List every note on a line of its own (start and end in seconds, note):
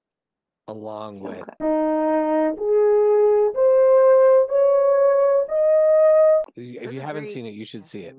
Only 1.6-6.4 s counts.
1.60 2.56 D#4
2.57 3.54 G#4
3.54 4.48 C5
4.48 5.45 C#5
5.48 6.44 D#5